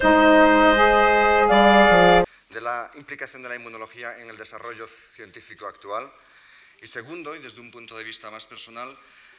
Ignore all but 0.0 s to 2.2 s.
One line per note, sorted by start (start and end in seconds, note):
0.00 1.50 G#3
0.00 0.74 D#4
0.00 1.47 C5
0.00 1.47 D#5
0.74 2.24 G#4
1.47 1.87 G3
1.47 2.24 D5
1.47 2.22 F5
1.90 2.25 F3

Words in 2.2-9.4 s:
de la implicación de la inmunología en el desarrollo científico actual. Y segundo, y desde un punto de vista más personal,